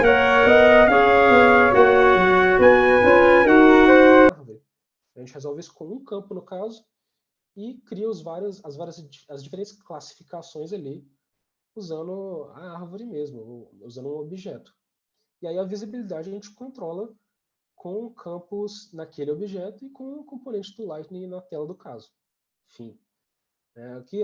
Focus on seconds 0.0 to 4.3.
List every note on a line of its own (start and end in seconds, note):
0.00 0.43 A#3
0.00 0.86 A#4
0.00 0.46 C#5
0.00 0.86 F#5
0.45 0.87 B3
0.45 0.89 D#5
0.86 1.29 C#4
0.86 1.71 G#4
0.86 2.60 C#5
0.86 1.72 F5
1.29 1.72 B3
1.71 2.15 A#3
1.71 2.99 F#4
1.71 2.60 F#5
2.15 2.58 F#3
2.59 3.01 B3
2.59 3.43 B4
2.59 3.47 G#5
3.02 3.44 C#4
3.02 3.45 F4
3.43 4.29 D#4
3.43 4.29 F#4
3.43 3.86 A#4
3.43 4.29 F#5
3.87 4.29 C5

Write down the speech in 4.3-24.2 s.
árvore. A gente resolve isso com um campo, no caso, e cria os vários, as várias as diferentes classificações ali, usando a árvore mesmo, usando um objeto. E aí a visibilidade a gente controla com campos naquele objeto e com o componente do Lightning na tela do caso. Enfim. É, aqui,